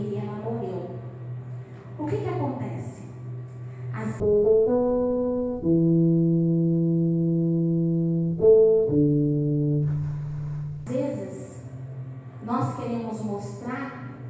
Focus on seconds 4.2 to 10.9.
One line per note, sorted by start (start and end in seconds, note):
4.20 4.44 G#3
4.44 4.66 A3
4.66 5.62 B3
5.62 8.38 E3
8.40 8.88 A3
8.88 9.84 D3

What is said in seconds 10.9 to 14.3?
vezes nós queremos mostrar